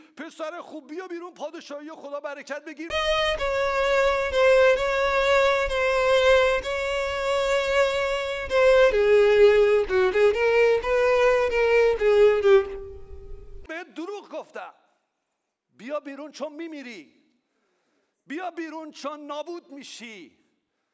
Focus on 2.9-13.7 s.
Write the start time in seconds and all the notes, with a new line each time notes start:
2.90 D#5
3.38 C#5
4.31 C5
4.76 C#5
5.68 C5
6.63 C#5
8.49 C5
8.91 G#4
9.89 F#4
10.12 G#4
10.33 A#4
10.82 B4
11.49 A#4
11.98 G#4
12.42 G4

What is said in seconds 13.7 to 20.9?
بهت دروغ گفتم. بیا بیرون چون میمیری. بیا بیرون چون نابود میشی.